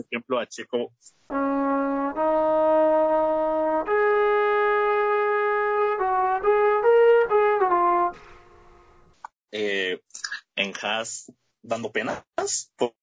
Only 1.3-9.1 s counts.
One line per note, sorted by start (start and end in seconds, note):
1.30 2.15 C#4
2.15 3.85 D#4
3.86 5.99 G#4
5.99 6.41 F#4
6.43 6.83 G#4
6.83 7.25 A#4
7.29 7.60 G#4
7.60 7.70 F#4
7.70 8.12 F4